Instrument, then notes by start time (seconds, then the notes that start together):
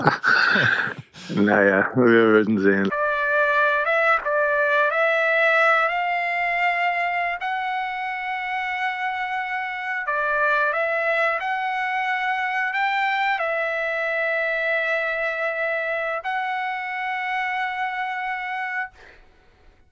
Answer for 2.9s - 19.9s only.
trumpet
2.90 D5
3.85 E5
4.24 D5
4.91 E5
5.88 F5
7.40 F#5
10.06 D5
10.72 E5
11.39 F#5
12.73 G5
13.38 E5
16.23 F#5